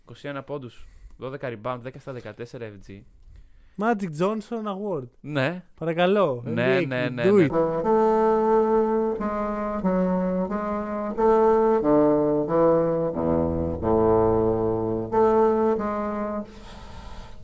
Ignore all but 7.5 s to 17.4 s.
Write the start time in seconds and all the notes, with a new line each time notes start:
7.50 E3
7.82 A3
9.19 G#3
9.82 F#3
10.48 G#3
11.16 A3
11.81 D3
12.47 E3
13.12 E2
13.81 A2
15.10 A3
15.77 G#3